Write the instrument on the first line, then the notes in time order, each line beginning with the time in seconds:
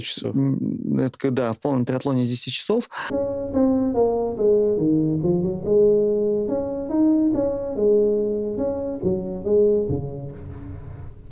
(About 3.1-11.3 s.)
tuba
3.10 C#4
3.53 C4
3.94 A#3
4.37 G#3
4.77 D#3
5.23 F3
5.42 F#3
5.64 G#3
6.48 C#4
6.89 D#4
7.34 C#4
7.76 G#3
8.57 C#4
9.03 F#3
9.44 G#3
9.89 C#3